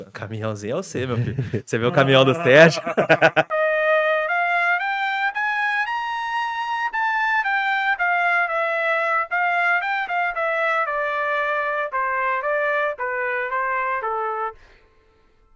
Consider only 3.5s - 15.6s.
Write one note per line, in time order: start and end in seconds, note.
3.50 4.28 D#5
4.28 4.79 F5
4.79 5.32 G5
5.34 5.86 G#5
5.86 6.91 A#5
6.92 7.44 A5
7.44 7.97 G5
7.98 8.48 F5
8.48 9.27 E5
9.30 9.81 F5
9.81 10.07 G5
10.08 10.34 F5
10.34 10.86 E5
10.86 11.91 D5
11.92 12.42 C5
12.42 12.94 D5
12.98 13.50 B4
13.50 14.02 C5
14.02 14.54 A4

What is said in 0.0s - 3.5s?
o ca- caminhãozinho, é você, meu filho. Você vê o caminhão do Sérgio.